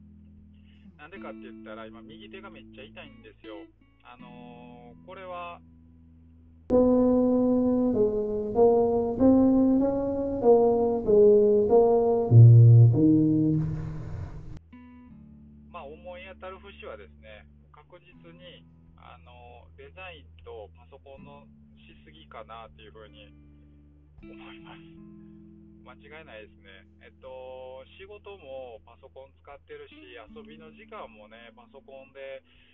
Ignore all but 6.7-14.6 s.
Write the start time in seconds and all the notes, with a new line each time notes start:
6.70 B3
7.94 G#3
8.55 A#3
9.19 C4
9.79 C#4
10.42 A#3
11.05 G#3
11.69 A#3
12.30 A#2
12.93 D#3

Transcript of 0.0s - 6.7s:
なんでかって言ったら、今、右手がめっちゃ痛いんですよ。あのー、これは、